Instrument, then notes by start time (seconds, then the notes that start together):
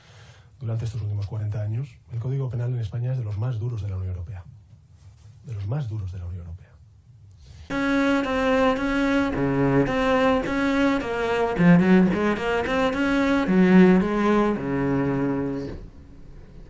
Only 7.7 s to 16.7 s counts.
cello
7.70 C#4
8.24 C4
8.77 C#4
9.35 C#3
9.86 C4
10.46 C#4
11.01 A#3
11.58 F3
11.79 F#3
12.13 G#3
12.36 A#3
12.66 C4
12.93 C#4
13.47 F#3
14.01 G#3
14.57 C#3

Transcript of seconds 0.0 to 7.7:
Durante estos últimos 40 años, el Código Penal en España es de los más duros de la Unión Europea. De los más duros de la Unión Europea.